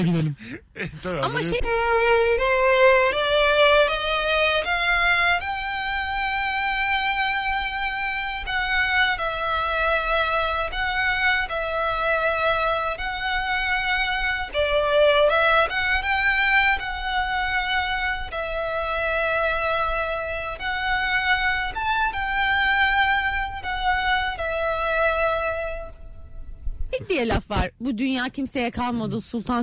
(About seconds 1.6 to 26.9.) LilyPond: \new Staff \with { instrumentName = "violin" } { \time 4/4 \tempo 4 = 79 ais'4 c''4 d''4 dis''4 | f''4 g''2.~ | g''4 fis''4 e''2 | fis''4 e''2 fis''4~ |
fis''4 d''4 e''8 fis''8 g''4 | fis''2 e''2~ | e''4 fis''4. a''8 g''4~ | g''4 fis''4 e''2 | }